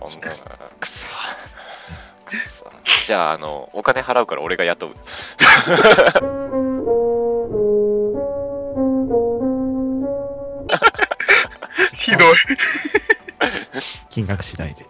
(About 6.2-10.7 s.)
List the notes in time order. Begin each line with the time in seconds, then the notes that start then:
6.20 C#4
6.50 C4
6.86 A#3
7.51 G#3
8.13 C#4
8.75 C4
9.10 A#3
9.39 C4
10.01 C#4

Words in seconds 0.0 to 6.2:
そんな。くそじゃあ、あの、お金払うから俺が雇う。